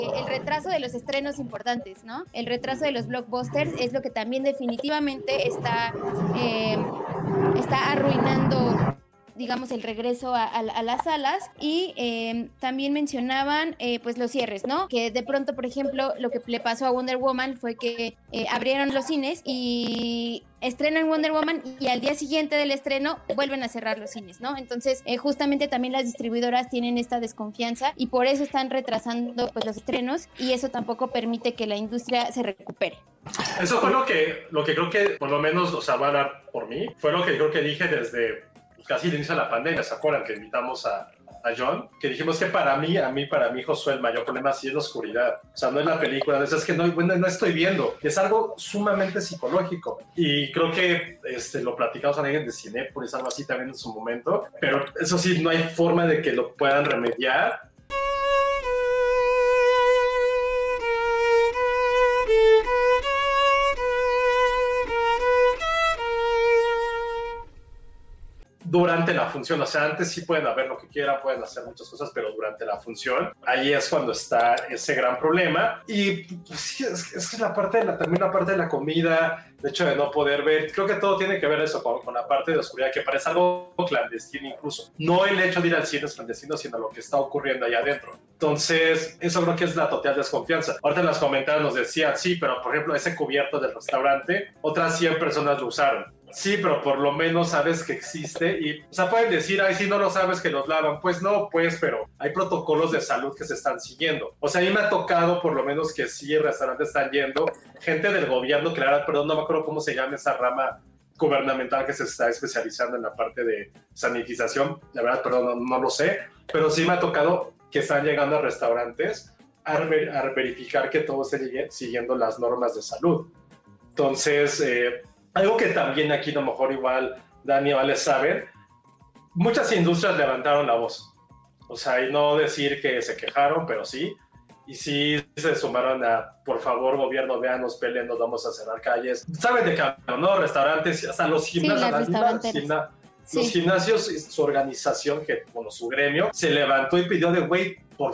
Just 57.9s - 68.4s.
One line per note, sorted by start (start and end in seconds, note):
57.90 58.62 C#5
58.62 60.79 B4
60.79 61.52 A#4
61.53 62.26 B4
62.27 62.63 A4
62.65 63.01 B4
63.02 63.75 C#5
63.76 64.86 B4
64.87 65.19 A#4
65.19 65.56 B4
65.60 65.97 E5
65.97 67.43 A#4